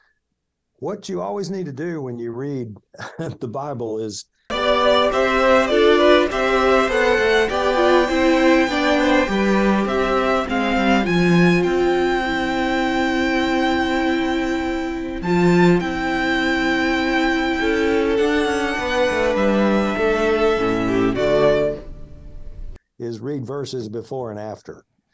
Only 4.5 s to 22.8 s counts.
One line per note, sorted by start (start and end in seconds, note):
4.50 5.11 B3
4.50 5.70 G4
4.50 5.09 D5
4.50 5.10 D5
5.12 5.70 C4
5.12 5.70 C5
5.12 5.67 E5
5.67 6.29 D4
5.67 6.29 F4
5.67 5.98 A4
5.67 6.26 D5
5.98 6.28 B4
6.30 6.88 C4
6.30 6.88 G4
6.30 7.48 C5
6.30 6.90 E5
6.88 7.18 B3
6.88 7.48 A4
6.88 7.49 F#5
7.18 7.48 A3
7.48 8.09 B3
7.48 7.76 G4
7.48 8.07 D5
7.48 9.87 G5
7.76 8.06 F4
8.08 8.67 C4
8.08 8.68 E4
8.08 8.67 C5
8.67 9.26 B3
8.67 9.26 D4
8.67 8.99 D5
9.00 9.30 C5
9.26 9.85 G3
9.26 10.45 G4
9.26 9.85 B4
9.85 10.44 C4
9.85 17.58 C5
9.85 10.47 E5
10.46 10.76 G#3
10.46 11.03 C4
10.46 11.05 F5
10.76 11.06 G3
11.03 11.65 F3
11.03 12.21 F4
11.03 11.63 G#5
11.63 15.21 C4
11.63 15.19 G5
12.25 15.22 E4
15.21 15.80 F3
15.21 15.81 F4
15.21 15.79 A5
15.79 17.58 C4
15.79 18.19 E4
15.79 18.16 G5
17.60 18.19 C#4
17.60 18.77 A4
18.16 18.45 D4
18.16 20.57 D4
18.16 19.35 F#5
18.45 18.75 C#4
18.77 19.08 B3
18.77 19.95 B4
19.10 19.35 A3
19.35 19.95 G3
19.35 21.14 E5
19.95 20.57 A3
19.95 20.84 A4
20.57 21.15 A2
20.57 21.17 C#4
20.87 21.14 G4
21.14 21.75 D3
21.14 21.76 A3
21.14 21.74 F#4
21.14 21.74 D5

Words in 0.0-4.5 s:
What you always need to do when you read the Bible is